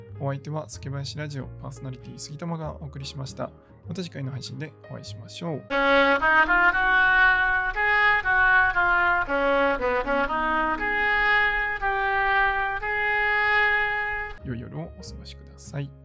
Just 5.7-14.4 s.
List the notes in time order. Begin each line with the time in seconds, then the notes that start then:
5.70 C#4
6.20 D#4
6.47 F4
6.72 F#4
7.74 G#4
8.23 F#4
8.73 F4
9.27 C#4
9.78 B3
10.04 C#4
10.27 D#4
10.78 G#4
11.80 G4
12.80 G#4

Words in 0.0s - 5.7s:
お相手は酒林ラジオパーソナリティ杉玉がお送りしました。また次回の配信でお会いしましょう。